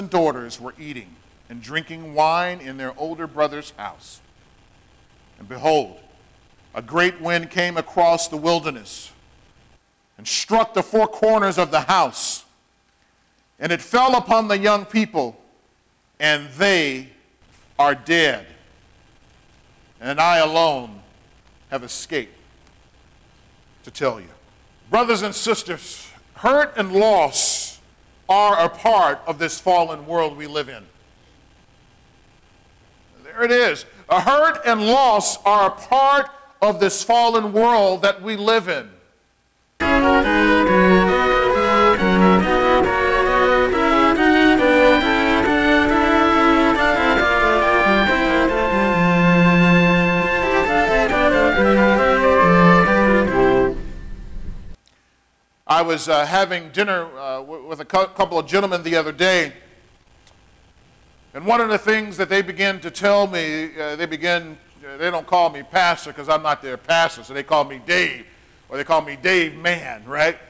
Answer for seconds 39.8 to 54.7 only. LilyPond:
<<
  \new Staff \with { instrumentName = "oboe" } { \time 4/4 \tempo 4 = 138 gis'8 ais'8 b'4 cis''4 dis''4 | e''4 fis''8 e''8 dis''4 cis''4 | dis''4 e''4 fis''4 g''4~ | g''4 fis''4 e''2 |
f''2 g''2 | a''1~ | a''2 g''8 f''8. e''16 f''8 | e''8 d''2~ d''8 c''4 | }
  \new Staff \with { instrumentName = "flute" } { \time 4/4 e'8 fis'8 gis'8 b'4 ais'8 b'4~ | b'4 ais'4 fis'4 ais'8 cis''8~ | cis''8 b'8 ais'8 gis'8 fis'4 b'4 | a'1~ |
a'4 d''2 c''4~ | c''1~ | c''4 f''8 e''8 d''8 c''8 b'4 | c''2 b'4 g'4 | }
  \new Staff \with { instrumentName = "cello" } { \time 4/4 cis'4 dis'4 fis'2 | gis'4 cis'4 dis'8 e'8 fis'4~ | fis'4 e'4 dis'4 d'4 | e'4 d'4 e'2 |
d'8 e'8 f'2 e'4 | f'1~ | f'8 g'8 a'4 d'4 g'4~ | g'4 a'4 g'8 f'8 e'4 | }
  \new Staff \with { instrumentName = "cello" } { \time 4/4 cis'4 gis4 fis4 b8 ais8 | gis4 fis4 b4 ais4 | b4 cis'4 dis'4 b4 | cis'4 d'2 cis'4 |
d'8 c'8 ais8 a8 ais8 g8 c'8 ais8 | a8 g8 f2. | f'8 e'8 d'8 c'8 b8 a8 g4 | c'4 f4 g4 c4 | }
>>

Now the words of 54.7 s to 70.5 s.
I was uh, having dinner uh, with a couple of gentlemen the other day, and one of the things that they began to tell me, uh, they began they don't call me pastor because I'm not their pastor, so they call me Dave, or they call me Dave Man, right?